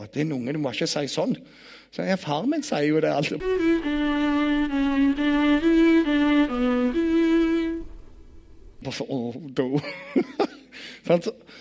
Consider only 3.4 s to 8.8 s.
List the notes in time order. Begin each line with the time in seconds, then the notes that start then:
3.40 F#4
3.59 E4
3.83 D4
4.69 C#4
5.17 D4
5.61 E4
6.04 D4
6.48 B3
6.94 E4